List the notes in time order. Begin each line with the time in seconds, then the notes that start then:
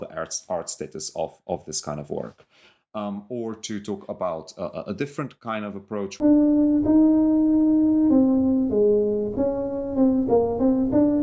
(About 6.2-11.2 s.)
6.20 D4
6.85 D#4
8.10 C4
8.70 G#3
9.36 C#4
9.96 C4
10.28 A#3
10.59 C4
10.92 D4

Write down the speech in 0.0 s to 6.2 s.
the art, art status of, of this kind of work um, or to talk about a, a, different kind of approach.